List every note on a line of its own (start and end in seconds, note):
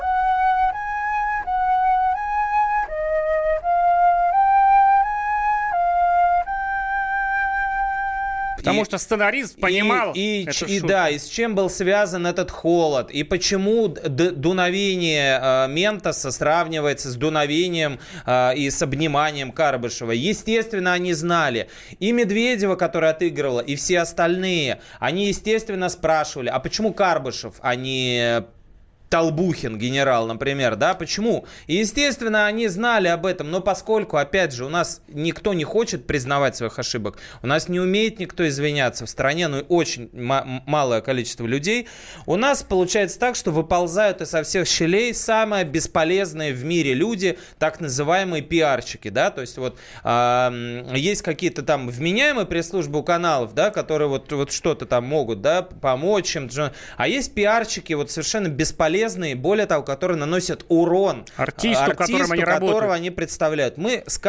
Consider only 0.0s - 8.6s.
0.00 0.71 F#5
0.72 1.43 G#5
1.44 2.14 F#5
2.14 2.85 G#5
2.88 3.59 D#5
3.61 4.31 F5
4.31 5.02 G5
5.02 5.72 G#5
5.72 6.43 F5
6.45 8.57 G5